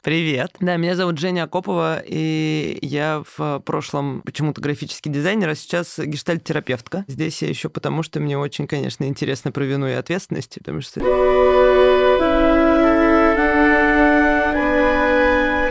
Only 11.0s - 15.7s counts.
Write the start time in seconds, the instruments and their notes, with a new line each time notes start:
11.00 bassoon B3, viola F#4, oboe B4, clarinet D5
12.18 bassoon C#4, viola E4, clarinet E5
12.82 oboe A4
13.35 viola D4, bassoon D4, clarinet F#5
14.53 bassoon B3, oboe B4, clarinet G#5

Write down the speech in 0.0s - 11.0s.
Привет. Да, меня зовут Женя Акопова, и я в прошлом почему-то графический дизайнер, а сейчас гештальт-терапевтка. Здесь я еще потому, что мне очень, конечно, интересно про вину и ответственность, потому что